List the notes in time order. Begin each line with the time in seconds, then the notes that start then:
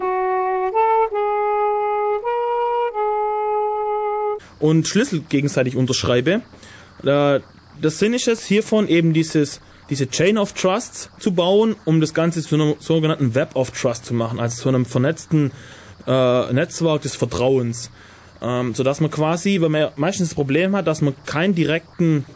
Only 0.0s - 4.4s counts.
0.00 F#4
0.71 A4
1.10 G#4
2.22 A#4
2.91 G#4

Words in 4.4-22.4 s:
und Schlüssel gegenseitig unterschreibe. Das Sinn ist es hiervon eben dieses diese Chain of Trusts zu bauen, um das Ganze zu einem sogenannten Web of Trust zu machen, also zu einem vernetzten äh, Netzwerk des Vertrauens. Ähm, so dass man quasi, wenn man meistens das Problem hat, dass man keinen direkten,